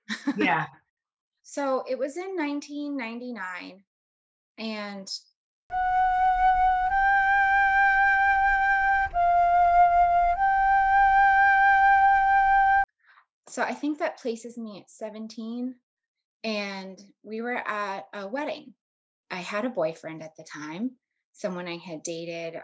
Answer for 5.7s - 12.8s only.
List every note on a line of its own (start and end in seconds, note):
5.70 6.89 F#5
6.89 9.08 G5
9.12 10.34 F5
10.34 12.84 G5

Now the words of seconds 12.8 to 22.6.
so I think that places me at 17. And we were at a wedding. I had a boyfriend at the time, someone I had dated.